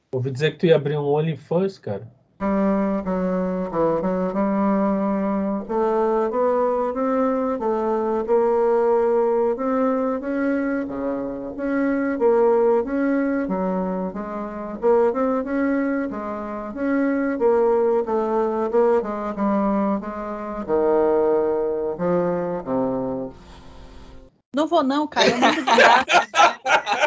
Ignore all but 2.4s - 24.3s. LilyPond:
\new Staff \with { instrumentName = "bassoon" } { \time 4/4 \tempo 4 = 92 g4 fis4 e8 fis8 g4~ | g4 a4 b4 c'4 | a4 ais2 c'4 | cis'4 cis4 cis'4 ais4 |
cis'4 fis4 gis4 ais8 c'8 | cis'4 gis4 cis'4 ais4 | a4 ais8 gis8 g4 gis4 | dis2 f4 c4 | }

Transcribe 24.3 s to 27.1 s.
Não vou não, cara, eu mando de graça.